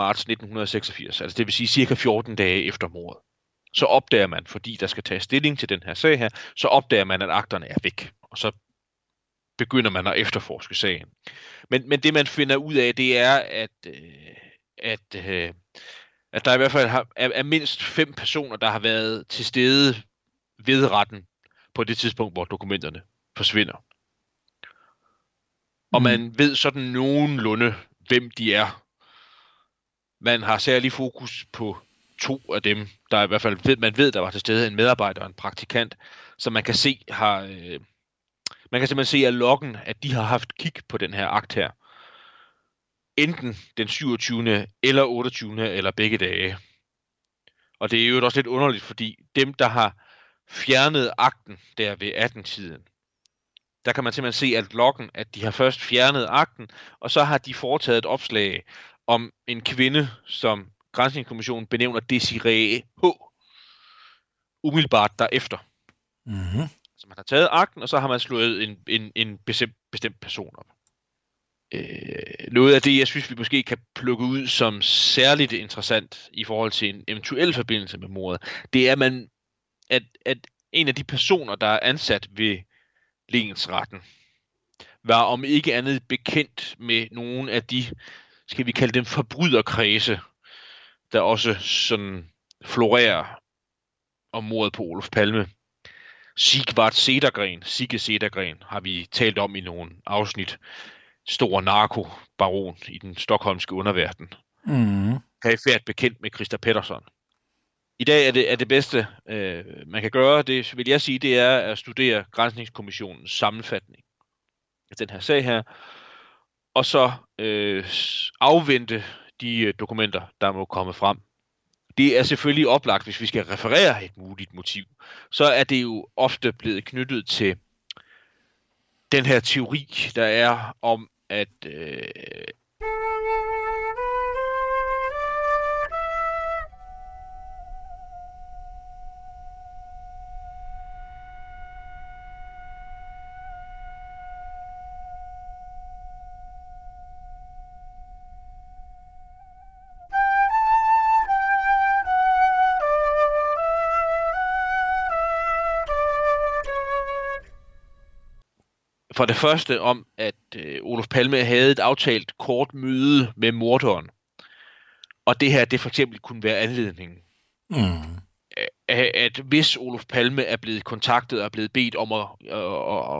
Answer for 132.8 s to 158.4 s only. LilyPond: \new Staff \with { instrumentName = "flute" } { \time 4/4 \tempo 4 = 78 a'4. b'8 c''4 d''4 | e''4 fis''2.~ | fis''1~ | fis''1~ |
fis''1~ | fis''2~ fis''8 g''8 a''4 | g''4 fis''4 d''4 e''4 | fis''4 e''4 d''4 cis''4 | }